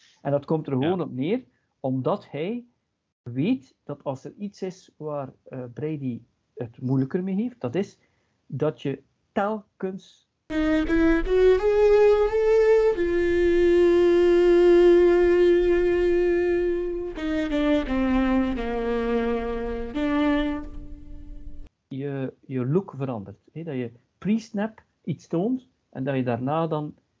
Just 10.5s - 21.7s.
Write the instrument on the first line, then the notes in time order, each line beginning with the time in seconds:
viola
10.50 D#4
10.87 E4
11.25 F#4
11.59 G#4
12.29 A4
12.95 F4
17.16 D#4
17.50 D4
17.86 C4
18.56 A#3
19.94 D4